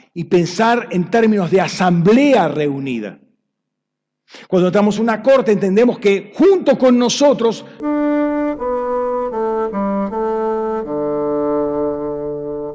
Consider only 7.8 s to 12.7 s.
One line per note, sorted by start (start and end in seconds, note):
7.80 8.56 D4
8.58 9.31 B3
9.31 9.68 A3
9.72 10.10 G3
10.10 10.83 A3
10.83 12.73 D3